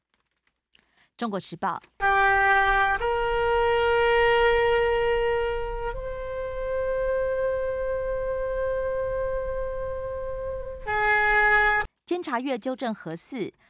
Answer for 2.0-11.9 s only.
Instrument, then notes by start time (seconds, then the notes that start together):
oboe
2.00 G4
3.00 A#4
5.94 C5
10.86 G#4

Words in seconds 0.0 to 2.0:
中国时报